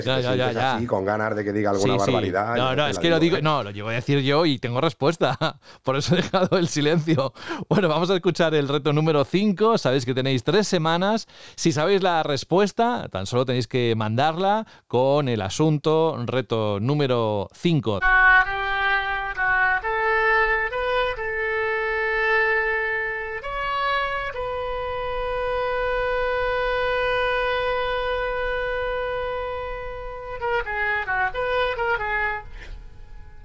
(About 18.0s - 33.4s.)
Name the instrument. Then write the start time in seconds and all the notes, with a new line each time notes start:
oboe
18.01 F#4
18.44 G4
19.35 F#4
19.82 A4
20.71 B4
21.16 A4
23.42 C#5
24.34 B4
30.40 A#4
30.65 G#4
31.06 F#4
31.34 B4
31.76 A#4
31.98 G#4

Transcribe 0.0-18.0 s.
Si Ya, te ya, ya, sientes ya. así, con ganas de que diga alguna Sí, sí. barbaridad. No, no, es que lo digo. ¿eh? No, lo llevo a decir yo y tengo respuesta. Por eso he dejado el silencio. Bueno, vamos a escuchar el reto número 5. Sabéis que tenéis tres semanas. Si sabéis la respuesta, tan solo tenéis que mandarla con el asunto reto número 5